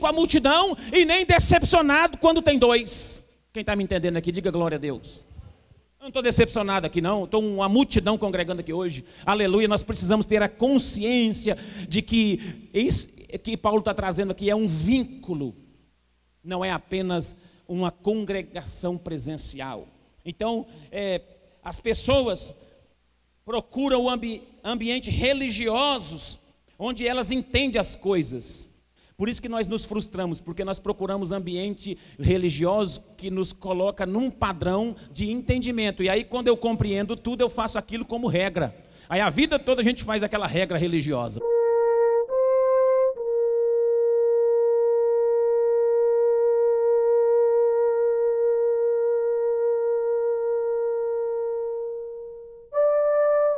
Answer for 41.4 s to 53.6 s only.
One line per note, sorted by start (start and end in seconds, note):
41.40 42.27 A#4
42.28 43.15 C5
43.16 52.72 A#4
52.72 53.58 D5